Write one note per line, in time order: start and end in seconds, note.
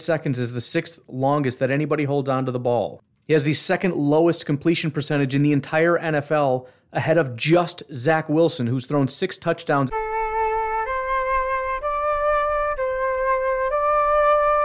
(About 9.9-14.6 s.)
9.91 10.85 A4
10.85 11.80 C5
11.80 12.76 D5
12.76 13.70 C5
13.70 14.65 D5